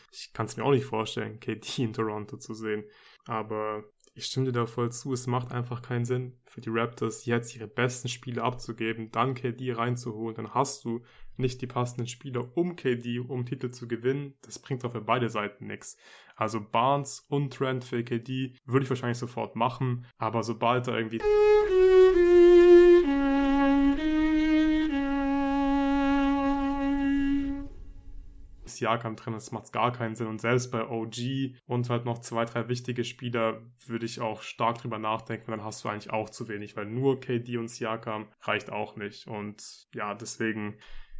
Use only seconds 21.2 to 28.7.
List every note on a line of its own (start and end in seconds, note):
21.20 21.66 G#4
21.69 22.13 F#4
22.13 23.03 F4
23.03 23.95 C#4
23.97 24.89 D#4
24.89 27.66 C#4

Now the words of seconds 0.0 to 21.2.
Ich kann es mir auch nicht vorstellen, KD in Toronto zu sehen. Aber ich stimme dir da voll zu, es macht einfach keinen Sinn für die Raptors jetzt ihre besten Spiele abzugeben, dann KD reinzuholen, dann hast du nicht die passenden Spieler um KD, um Titel zu gewinnen. Das bringt doch für beide Seiten nichts. Also Barnes und Trent für KD würde ich wahrscheinlich sofort machen, aber sobald da irgendwie